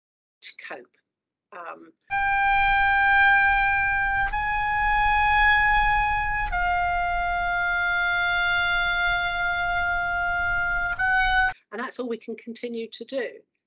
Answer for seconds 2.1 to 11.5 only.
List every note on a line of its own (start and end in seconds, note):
2.10 4.31 G5
4.31 6.51 G#5
6.51 10.95 F5
10.97 11.52 F#5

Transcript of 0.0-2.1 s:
to cope. Um,